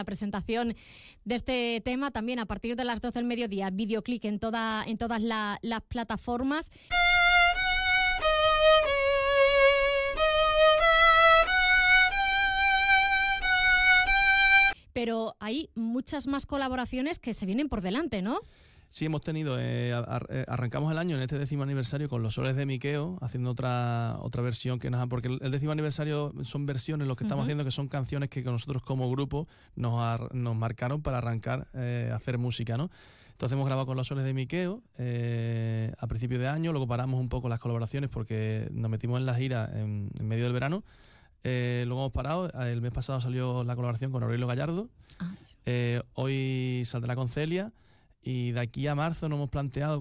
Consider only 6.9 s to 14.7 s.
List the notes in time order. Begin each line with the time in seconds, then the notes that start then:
6.91 F5
7.54 F#5
8.21 D#5
8.85 C#5
10.16 D#5
10.80 E5
11.46 F#5
12.10 G5
13.41 F#5
14.06 G5